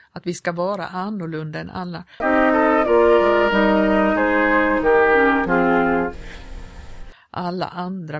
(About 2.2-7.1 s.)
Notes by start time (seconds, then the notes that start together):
2.20 C4 D#4 G4 D#5
2.52 A4
2.84 A#3 F4 A#4 D5
3.20 G#3
3.50 G3 D#4 D#5
4.14 G#3 G#4 C5
4.80 D#3 G4 A#4
5.13 C#4
5.44 F3 C4 F4 G#4